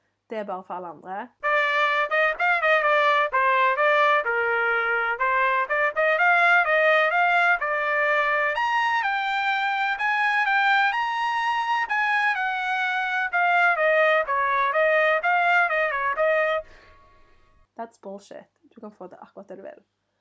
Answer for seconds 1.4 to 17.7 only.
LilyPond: \new Staff \with { instrumentName = "trumpet" } { \time 4/4 \tempo 4 = 126 d''4. dis''8 f''8 dis''8 d''4 | c''4 d''4 ais'2 | c''4 d''8 dis''8 f''4 dis''4 | f''4 d''2 ais''4 |
g''2 gis''4 g''4 | ais''2 gis''4 fis''4~ | fis''4 f''4 dis''4 cis''4 | dis''4 f''4 dis''8 cis''8 dis''4 | }